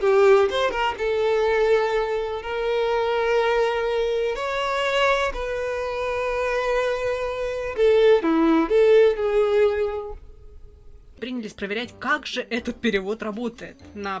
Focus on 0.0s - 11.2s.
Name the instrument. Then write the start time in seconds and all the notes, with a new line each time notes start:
violin
0.00 G4
0.49 C5
0.70 A#4
0.98 A4
2.42 A#4
4.35 C#5
5.33 B4
7.76 A4
8.22 E4
8.69 A4
9.16 G#4